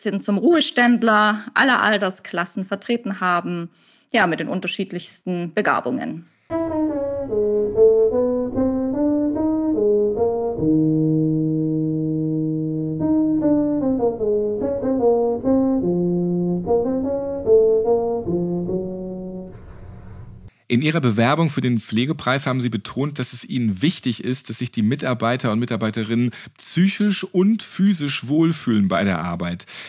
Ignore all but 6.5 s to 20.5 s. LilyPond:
\new Staff \with { instrumentName = "tuba" } { \time 4/4 \tempo 4 = 148 e'8 dis'8 cis'4 gis4 a4 | b4 c'4 d'4 dis'4 | gis4 ais4 dis2~ | dis1 |
dis'4 d'4 c'8 ais8 gis4 | cis'8 c'8 ais4 c'4 f4~ | f4 ais8 c'8 cis'4 a4 | ais4 f4 fis2 | }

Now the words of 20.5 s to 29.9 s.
In Ihrer Bewerbung für den Pflegepreis haben Sie betont, dass es Ihnen wichtig ist, dass sich die Mitarbeiter und Mitarbeiterinnen psychisch und physisch wohlfühlen bei der Arbeit.